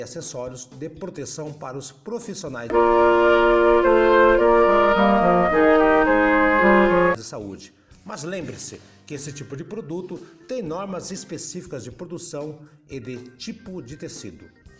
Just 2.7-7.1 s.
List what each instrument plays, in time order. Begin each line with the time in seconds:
2.70 bassoon A#3, clarinet F4, oboe A#4, flute D5
3.82 bassoon A3, oboe C5, flute C5
4.38 bassoon A#3, oboe A#4, flute D5
4.67 bassoon G#3
4.93 bassoon G3, clarinet A#3, flute D#5
5.20 bassoon F3
5.50 bassoon D#3, clarinet D#4, oboe G#4
5.78 oboe G4
6.05 bassoon G#3, oboe G#4, flute C5
6.58 bassoon G3, clarinet F4
6.89 bassoon F3, flute C#5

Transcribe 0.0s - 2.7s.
acessórios de proteção para os profissionais